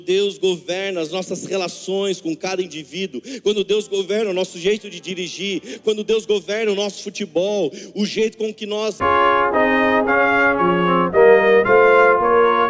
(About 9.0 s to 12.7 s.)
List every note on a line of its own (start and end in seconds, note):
9.00 9.53 C#4
9.00 9.52 F4
9.00 11.11 G#4
9.00 9.49 C#5
9.52 10.06 C4
9.52 10.05 D#4
9.52 10.06 D#5
10.06 10.59 C#4
10.06 10.85 C#4
10.06 10.57 F5
10.57 11.12 F3
10.57 11.10 C#5
10.85 11.12 C4
11.12 11.65 G3
11.12 11.64 A#3
11.12 11.66 A#4
11.12 11.64 D#5
11.64 12.19 A3
11.64 12.70 F4
11.64 12.19 C5
11.64 12.17 F5
12.19 12.70 A#3
12.19 12.70 A#4
12.19 12.70 C#5